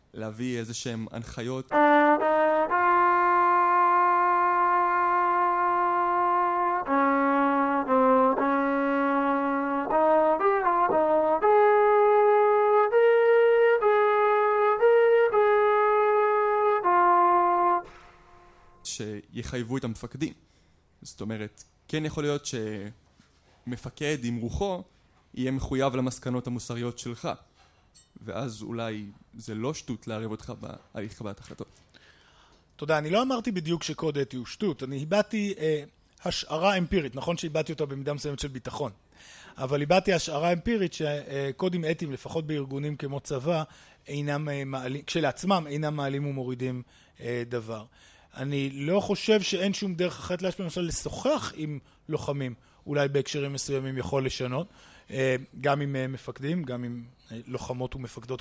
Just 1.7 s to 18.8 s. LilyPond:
\new Staff \with { instrumentName = "trombone" } { \time 4/4 \tempo 4 = 119 d'4 dis'4 f'2~ | f'1~ | f'2~ f'16 cis'4.~ cis'16~ | cis'16 c'4 cis'2~ cis'8.~ |
cis'16 dis'4 g'8 f'8 dis'4 gis'8.~ | gis'2~ gis'16 ais'4.~ ais'16 | gis'2 ais'4 gis'4~ | gis'2 f'2 | }